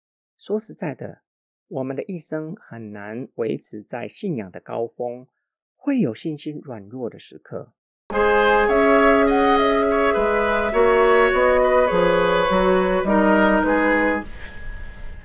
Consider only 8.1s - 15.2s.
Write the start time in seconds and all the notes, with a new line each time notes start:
8.10 G#3 G#4 C5 G#5
8.67 C#4 C#5 E5
9.26 D#5 F#5
9.57 E5
9.90 C#5
10.13 G#3 B4
10.72 A#3 F#4 C#5
11.33 B3 D#5
11.63 B4
11.87 F3 G#4 C#5
12.49 F#3 F#4
13.03 G3 D#4 A#4 D#5
13.63 G#3 G#4 B4